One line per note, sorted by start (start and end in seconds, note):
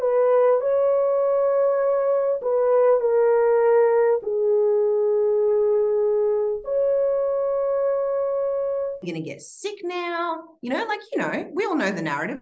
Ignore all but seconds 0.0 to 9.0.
0.00 0.60 B4
0.60 2.40 C#5
2.42 3.00 B4
3.00 4.20 A#4
4.22 6.62 G#4
6.64 9.02 C#5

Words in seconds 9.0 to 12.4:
going to get sick now. You know like you know we all know the narrative.